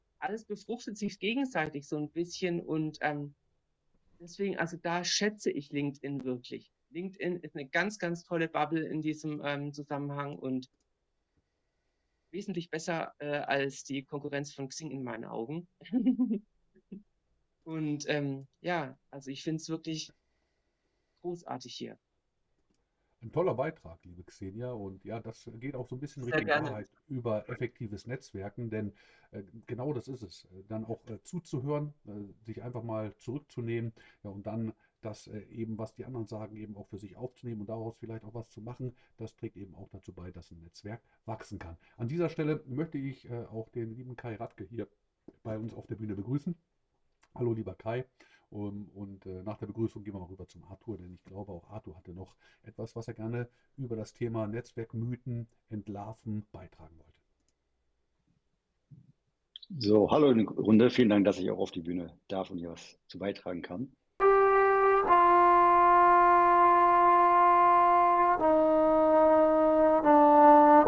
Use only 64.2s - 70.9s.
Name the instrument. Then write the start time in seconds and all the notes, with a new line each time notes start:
trombone
64.20 G4
65.07 F4
68.39 D#4
70.03 D4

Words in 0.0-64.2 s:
alles befruchtet sich gegenseitig so ein bisschen und ähm, deswegen, also da schätze ich LinkedIn wirklich. LinkedIn ist eine ganz, ganz tolle Bubble in diesem ähm, Zusammenhang und wesentlich besser äh, als die Konkurrenz von Xing in meinen Augen. und ähm, ja, also ich finde es wirklich großartig hier. Ein toller Beitrag, liebe Xenia. Und ja, das geht auch so ein bisschen Richtung Wahrheit über effektives Netzwerken, denn äh, genau das ist es. Dann auch äh, zuzuhören, äh, sich einfach mal zurückzunehmen ja, und dann das äh, eben, was die anderen sagen, eben auch für sich aufzunehmen und daraus vielleicht auch was zu machen. Das trägt eben auch dazu bei, dass ein Netzwerk wachsen kann. An dieser Stelle möchte ich äh, auch den lieben Kai Radke hier bei uns auf der Bühne begrüßen. Hallo lieber Kai. Um, und äh, nach der Begrüßung gehen wir mal rüber zum Arthur, denn ich glaube, auch Arthur hatte noch etwas, was er gerne über das Thema Netzwerkmythen entlarven beitragen wollte. So, hallo in die Runde. Vielen Dank, dass ich auch auf die Bühne darf und hier was zu beitragen kann.